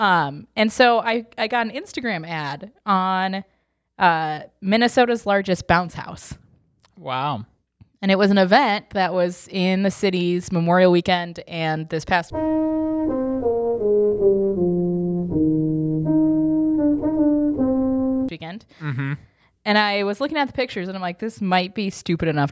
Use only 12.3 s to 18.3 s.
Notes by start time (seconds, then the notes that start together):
12.33 D#4
13.08 C4
13.41 A#3
13.79 G#3
14.20 G3
14.55 F3
15.31 D#3
16.05 D#4
16.78 D4
17.01 D#4
17.16 D4
17.57 C4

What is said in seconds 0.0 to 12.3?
Um, and so I I got an Instagram ad on uh, Minnesota's largest bounce house. wow. And it was an event that was in the city's Memorial Weekend and this past